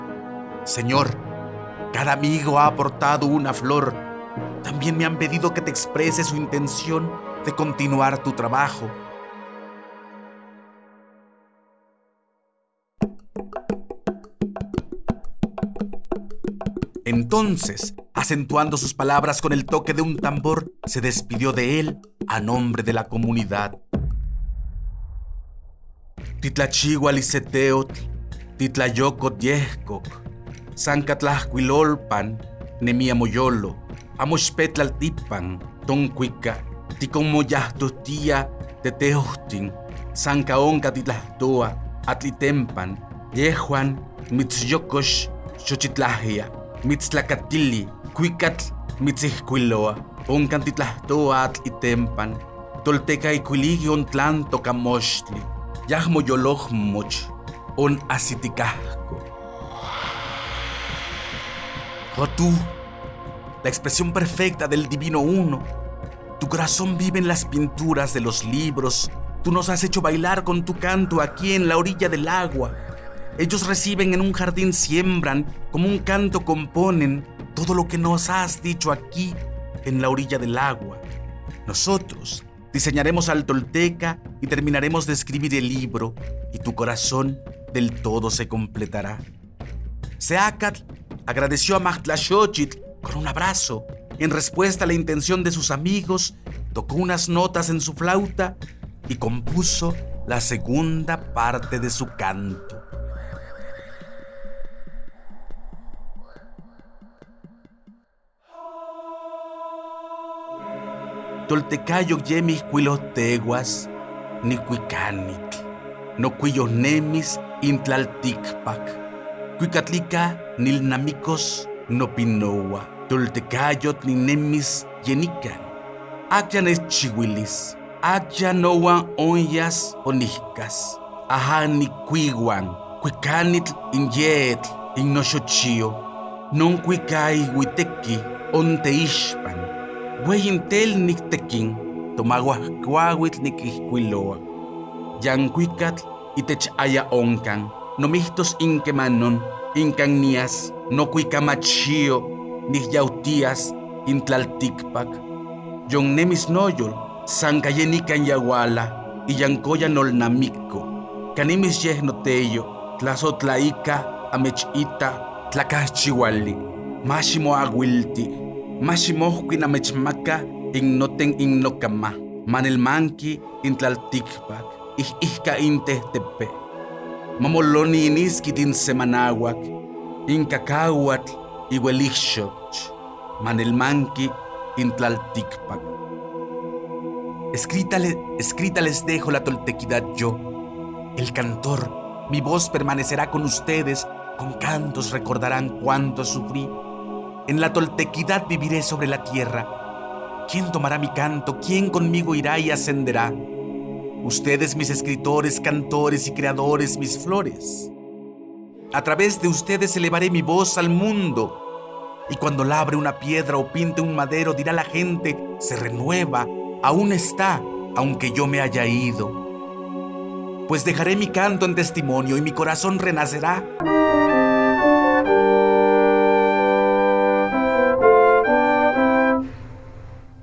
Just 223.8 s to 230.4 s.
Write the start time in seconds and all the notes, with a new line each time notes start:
223.80 D#4 G4 D#5 A#5
224.10 D4
224.28 C4 A5
224.76 D4 F#4 D5
225.02 C5
225.24 G3 D4 A#4 G5
226.55 B4
227.51 C4 E4 C5
227.74 B3
228.00 A3 F4 F5
228.43 B3 D4 D5 G5
228.93 C4 E4 C5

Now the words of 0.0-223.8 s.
Señor, cada amigo ha aportado una flor. También me han pedido que te exprese su intención de continuar tu trabajo. Entonces, acentuando sus palabras con el toque de un tambor, se despidió de él a nombre de la comunidad. Titlachihual iseteotl, titlayocot yehcoc, sancatlahcuilolpan, nemia moyolo, amoxpetlaltipan, toncuica, ticonmoyahtotia teteohtin, sancaonca titlahtoa, atlitempan, yehuan, mitzyokosh, xochitlahia, mitztlacatili, cuicatl, mitzihcuiloa, oncan titlahtoa atl itempan, tolteca icuiligi ontlan tocamochtli, yahmoyolohmoch, on asiticahco. Oh tú, la expresión perfecta del Divino Uno. Tu corazón vive en las pinturas de los libros. Tú nos has hecho bailar con tu canto aquí en la orilla del agua. Ellos reciben en un jardín, siembran, como un canto componen todo lo que nos has dicho aquí en la orilla del agua. Nosotros diseñaremos al tolteca y terminaremos de escribir el libro y tu corazón del todo se completará. Seacatl agradeció a Mahtlashochitl con un abrazo. En respuesta a la intención de sus amigos, tocó unas notas en su flauta y compuso la segunda parte de su canto. Toltecayo yemis cuilos teguas, ni cuicanitl, no cuillos nemis intlalticpac, cuicatlica nilnamicos no pinoa, toltecayot ni nemis yenican, acyan es chihuilis, acyan noan onyas ni cuiguan, cuicanitl inyetl innoxochio, non cuicai huiteki onteixpan, Hueyintel niktekin, tomaguascuahuitl nikihkuiloa. Yancuicatl itech aya oncan, nomihtos inkemanon, incan nias, nocuicamachio, nihyautias, intlalticpac. Yon nemis noyol, sancayenican yaguala, y yancoya nolnamico. Canimis yeh noteyo, tlazotlaica, amechita, tlacachchihuali, máximo aguilti. Mashimohki namechmaka innoten innokama, manelmanki intlaltikpak, ihihka intehtepe. Mamoloni iniski tin semanawak, inkakawatl iwelixoch, manelmanki intlaltikpak. Escrita, escrita les dejo la toltequidad yo, el cantor, mi voz permanecerá con ustedes, con cantos recordarán cuánto sufrí en la toltequidad viviré sobre la tierra. ¿Quién tomará mi canto? ¿Quién conmigo irá y ascenderá? Ustedes, mis escritores, cantores y creadores, mis flores. A través de ustedes elevaré mi voz al mundo. Y cuando labre una piedra o pinte un madero, dirá la gente, se renueva, aún está, aunque yo me haya ido. Pues dejaré mi canto en testimonio y mi corazón renacerá